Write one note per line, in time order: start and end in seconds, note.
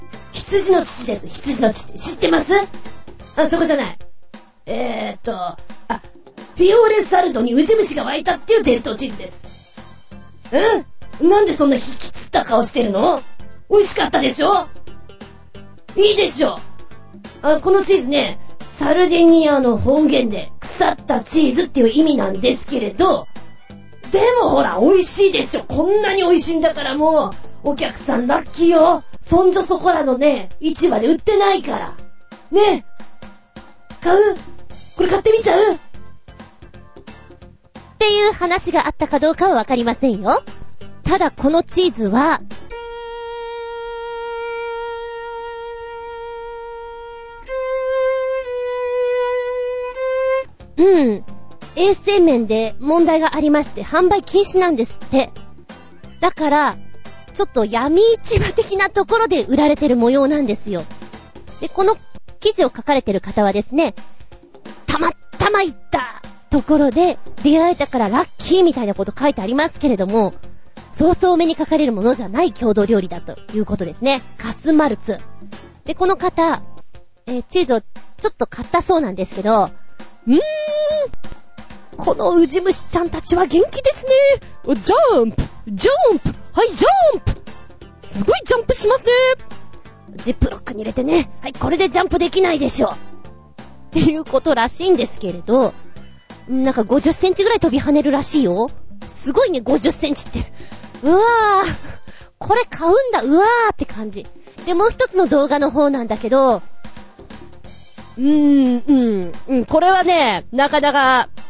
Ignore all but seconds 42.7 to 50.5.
42.70 47.44 A#4
47.47 48.44 C5
48.44 49.94 B4
49.94 50.44 C5